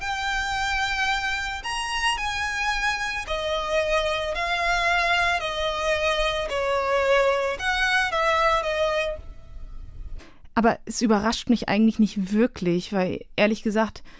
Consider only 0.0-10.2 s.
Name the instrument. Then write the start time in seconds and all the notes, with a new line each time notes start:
violin
0.00 G5
1.63 A#5
2.17 G#5
3.27 D#5
4.34 F5
5.40 D#5
6.49 C#5
7.59 F#5
8.11 E5
8.62 D#5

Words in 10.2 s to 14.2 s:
aber es überrascht mich eigentlich nicht wirklich, weil ehrlich gesagt,